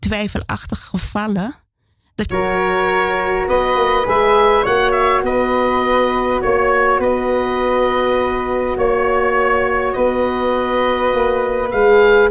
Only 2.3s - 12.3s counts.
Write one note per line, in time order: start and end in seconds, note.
2.30 3.47 F#3
2.30 4.05 F#4
2.30 3.48 A#4
2.30 3.47 C#5
3.48 3.75 B3
3.48 4.63 B4
3.48 4.07 D#5
3.75 4.05 A#3
4.05 4.66 G#3
4.05 4.63 G#4
4.05 4.65 E5
4.63 5.23 A#3
4.63 11.72 F#4
4.63 5.22 C#5
4.63 4.91 F#5
4.91 5.21 E5
5.23 6.40 B3
5.23 6.42 B4
5.23 6.41 D#5
6.41 6.99 A#3
6.41 7.00 C#5
6.41 6.99 C#5
6.99 8.75 B3
6.99 8.76 B4
6.99 8.78 D#5
8.77 9.94 A#3
8.77 9.95 C#5
8.77 9.92 C#5
9.92 11.13 B3
9.92 12.30 B4
9.92 11.69 D#5
11.13 11.72 A#3
11.70 12.30 G#3
11.70 12.30 G#4
11.70 12.29 F5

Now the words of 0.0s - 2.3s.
twijfelachtige gevallen. Dat